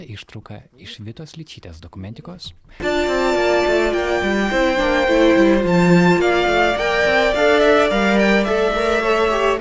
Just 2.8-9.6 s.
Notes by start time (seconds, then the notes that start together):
2.80 D4 F4 D5 A5
3.07 C4
3.34 A#3
3.66 A3
3.92 A#3 G5
4.22 G3
4.50 C4 E4 C5
4.76 A#3 D4
5.07 A3 E4
5.36 G3
5.59 F3 F4
5.67 A5
6.16 A#3 D5 F5
6.47 A3
6.76 A#3 A#4 G5
7.04 C4
7.34 D4 A4 F5
7.59 E5
7.90 G3 A#4 F5
8.18 G5
8.44 A3 A4 E5
8.75 A#4
9.02 A4 C#5
9.30 G4